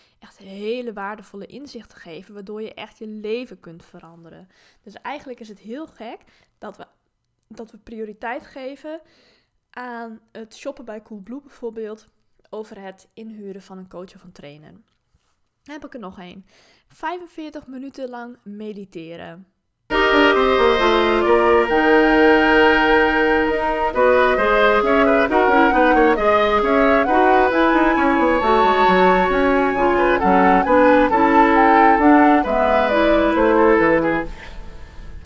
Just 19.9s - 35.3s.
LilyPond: <<
  \new Staff \with { instrumentName = "flute" } { \time 4/4 \tempo 4 = 134 dis''2. d''4 | g''1 | ais'4 dis''2 e''4 | fis''2 dis''4 e''4 |
fis''4 gis''2 a''4~ | a''4 gis''2 fis''4 | gis''4 a''4 g''4 fis''4 | e''4 d''4 c''4 b'4 | }
  \new Staff \with { instrumentName = "oboe" } { \time 4/4 ais'4 c''2 ais'4~ | ais'1~ | ais'4 b'4 c''4 cis''8 b'8 | ais'4 b'8 cis''8 dis''4 cis''4 |
b'2 cis''2~ | cis''2~ cis''8 b'8 a'4 | b'4 a'2. | b'2~ b'8 a'4 gis'8 | }
  \new Staff \with { instrumentName = "clarinet" } { \time 4/4 g'2 f'2 | dis'1~ | dis'4 fis'4 gis'2 | fis'8 e'8 dis'4 gis'2 |
fis'4 e'2 fis'4~ | fis'2 f'4 cis'4 | d'4 e'2 d'4 | b4 e'2. | }
  \new Staff \with { instrumentName = "bassoon" } { \time 4/4 dis'8 d'8 c'8 ais8 a4 ais4 | dis1 | dis'4 b4 gis4 cis'4 | dis'8 cis'8 b8 ais8 gis4 cis'4 |
dis'4 e'8 dis'8 cis'8 b8 a8 gis8 | fis4 cis'4 cis4 fis4 | b4 cis'2 d'4 | gis2 a4 e4 | }
>>